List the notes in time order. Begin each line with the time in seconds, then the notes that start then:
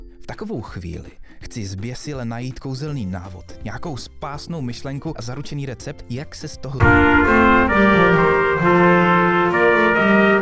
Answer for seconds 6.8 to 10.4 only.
6.80 A#3 D4 F4 A#4
7.25 A3 C4 C5
7.67 G3 G4 A#4 D5
7.94 F3
8.14 D#3 C5
8.60 F3 F4 A4
9.51 A#3 A#4 D5
9.74 A3
9.94 G3 G4 D#5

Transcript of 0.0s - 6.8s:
V takovou chvíli chci zběsile najít kouzelný návod, nějakou spásnou myšlenku a zaručený recept, jak se z toho